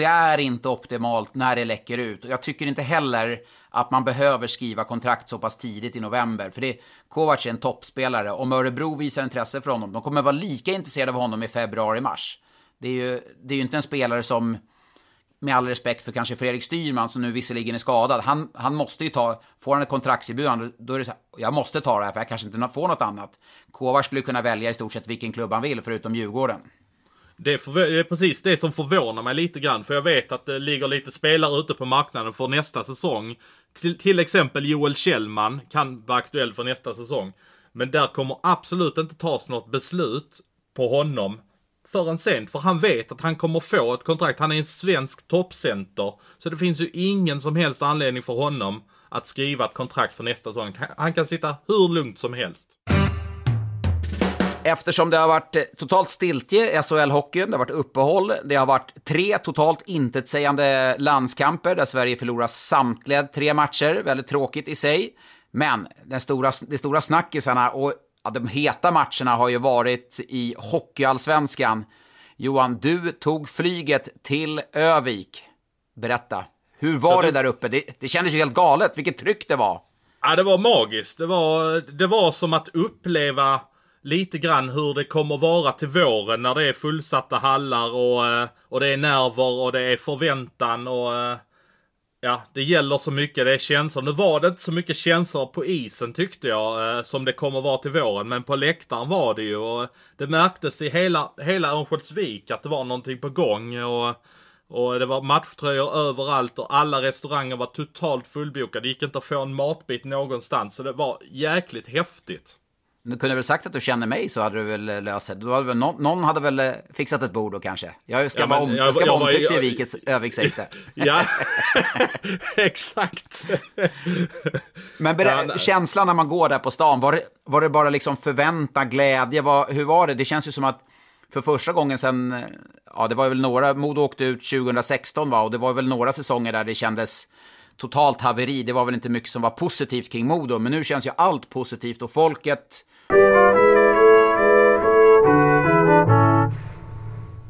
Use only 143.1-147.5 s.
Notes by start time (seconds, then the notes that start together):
143.10 G3 G4 B4 D5
143.34 F4
143.53 G#3 E4 E5
143.75 D5
143.94 A3 A4 C#5
144.35 G#3 B4 D5
144.80 A3 A4 C#5
145.24 D3 F#4 B4
145.63 E3 E4 G#4
145.85 D4
146.05 A2 C#4 E4 A4